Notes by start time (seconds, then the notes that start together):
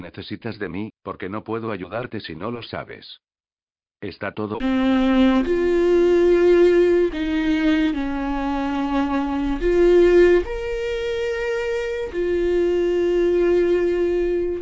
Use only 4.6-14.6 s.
4.60 C4
5.44 F4
7.12 D#4
7.93 C#4
9.60 F4
10.44 A#4
12.12 F4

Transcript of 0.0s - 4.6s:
necesitas de mí, porque no puedo ayudarte si no lo sabes. Está todo